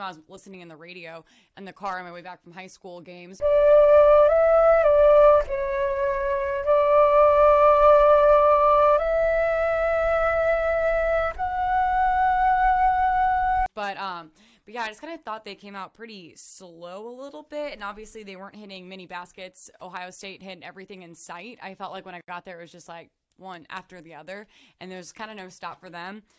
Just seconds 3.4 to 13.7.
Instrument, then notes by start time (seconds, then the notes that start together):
flute
3.40 D5
4.28 E5
4.83 D5
5.47 C#5
6.65 D5
8.98 E5
11.36 F#5